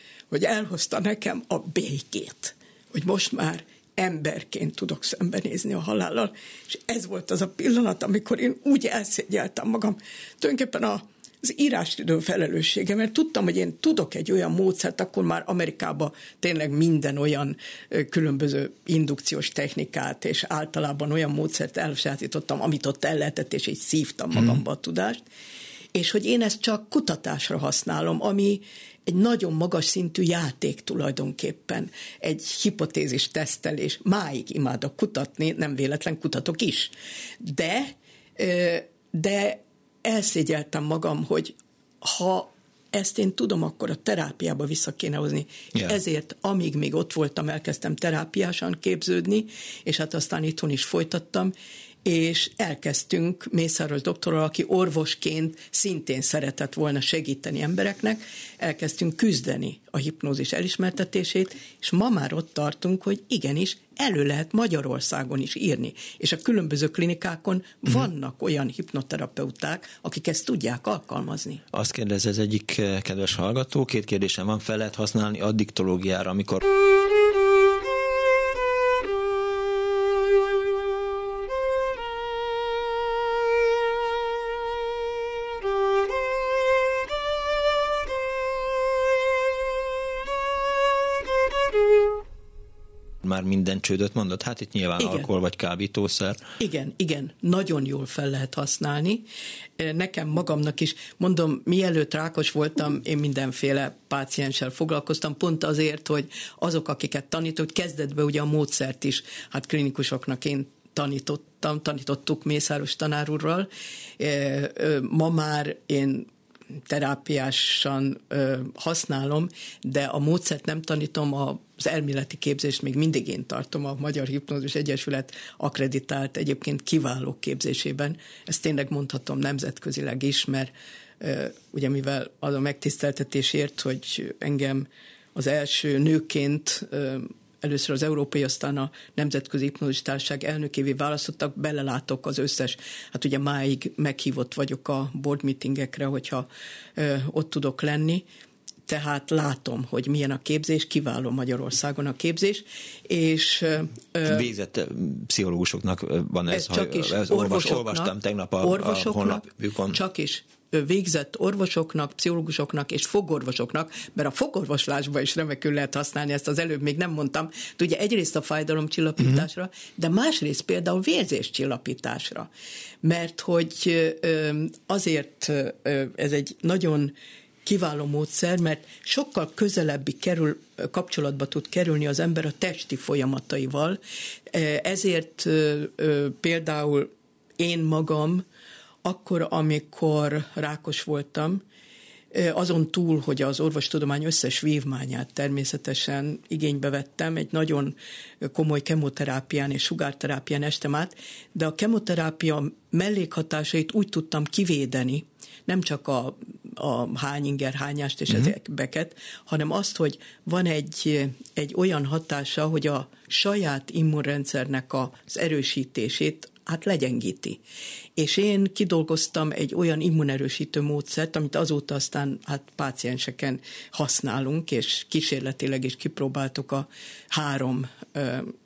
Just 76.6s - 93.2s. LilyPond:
\new Staff \with { instrumentName = "violin" } { \time 4/4 \tempo 4 = 123 g'4 gis'8 g'4 c''4. | b'4 g'2.~ | g'2 c''4 ais'4~ | ais'1~ |
ais'2~ ais'8 g'4 c''8~ | c''4. d''2 c''8~ | c''1 | cis''2 c''8 cis''8 gis'4 | }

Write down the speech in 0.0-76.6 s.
hogy elhozta nekem a békét, hogy most már emberként tudok szembenézni a halállal, és ez volt az a pillanat, amikor én úgy elszégyeltem magam. Tulajdonképpen a az írásidő felelőssége, mert tudtam, hogy én tudok egy olyan módszert, akkor már Amerikában tényleg minden olyan különböző indukciós technikát, és általában olyan módszert elsajátítottam, amit ott el lehetett, és így szívtam magamba a tudást, és hogy én ezt csak kutatásra használom, ami egy nagyon magas szintű játék tulajdonképpen, egy hipotézis tesztelés. Máig imádok kutatni, nem véletlen kutatok is. De, de elszégyeltem magam, hogy ha ezt én tudom, akkor a terápiába vissza kéne hozni. Yeah. Ezért, amíg még ott voltam, elkezdtem terápiásan képződni, és hát aztán itthon is folytattam, és elkezdtünk Mészáros doktorral, aki orvosként szintén szeretett volna segíteni embereknek, elkezdtünk küzdeni a hipnózis elismertetését, és ma már ott tartunk, hogy igenis elő lehet Magyarországon is írni. És a különböző klinikákon uh-huh. vannak olyan hipnoterapeuták, akik ezt tudják alkalmazni. Azt kérdez ez egyik eh, kedves hallgató, két kérdésem van, fel lehet használni addiktológiára, amikor